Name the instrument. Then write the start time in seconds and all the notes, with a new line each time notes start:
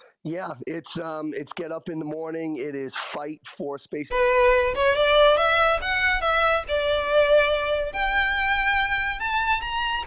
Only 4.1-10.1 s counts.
violin
4.10 B4
4.74 C#5
4.95 D5
5.37 E5
5.81 F#5
6.21 E5
6.68 D5
7.92 G5
9.19 A5
9.61 A#5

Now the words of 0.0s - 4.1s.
Yeah, it's um, it's get up in the morning. It is fight for space.